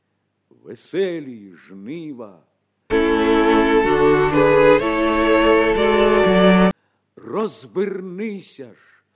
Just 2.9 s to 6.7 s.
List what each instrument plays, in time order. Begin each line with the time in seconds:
2.90 cello A3, viola C#4, violin E4 A4
3.84 cello D3, viola D4, violin F#4
4.32 violin G#4 B4
4.79 cello A3, viola E4, violin A4 C#5
5.75 cello G#3, viola F#4, violin D5
6.25 cello F#3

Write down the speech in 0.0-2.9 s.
веселі жнива